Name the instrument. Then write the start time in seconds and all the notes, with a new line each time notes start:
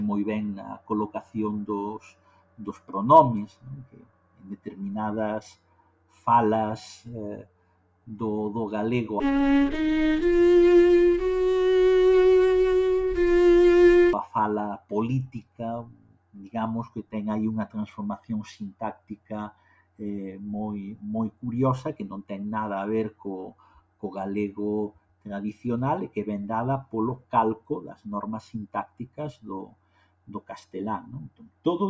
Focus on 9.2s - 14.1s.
viola
9.20 C#4
9.72 D#4
10.20 F4
11.19 F#4
13.15 F4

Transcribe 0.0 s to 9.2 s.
moi ben na colocación dos, dos pronomes, non? que en determinadas falas eh, do, do galego